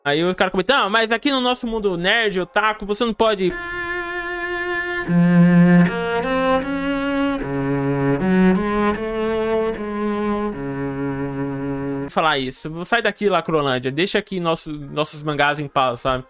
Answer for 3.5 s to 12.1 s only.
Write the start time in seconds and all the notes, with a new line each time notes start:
3.50 F4
5.08 F3
5.88 A#3
6.23 C4
6.62 C#4
7.42 C#3
8.20 F#3
8.55 G#3
8.95 A3
9.76 G#3
10.53 C#3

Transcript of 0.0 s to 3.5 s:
Aí o cara comentou, ah, mas aqui no nosso mundo nerd, otaku, você não pode